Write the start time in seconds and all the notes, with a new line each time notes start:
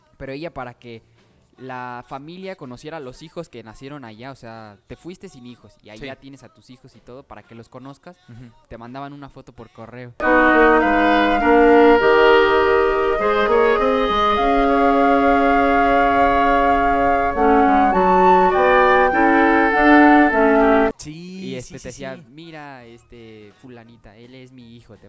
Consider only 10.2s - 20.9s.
10.20 B3 D#4 F#4 D#5
10.53 A#3
10.79 G#3 B4 F5
11.39 A#3 D4 A#4
11.99 D#3 G4 D#5
13.18 G#3 G#4 C5
13.47 A#3 C#5
13.79 C4 D#5
14.09 G#3
14.36 C#4 F5
14.68 C#5
17.34 A3 C#4 F#5
17.66 G#3
17.91 F#3 F#4 A5
18.50 B3 D5 G5
19.11 C#4 E4 A4
19.71 D4 F#5
20.30 A3 C#4 E5
20.59 G4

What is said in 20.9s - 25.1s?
Sí, Y este sí, te sí, decía, mira, este fulanita, él es mi hijo, te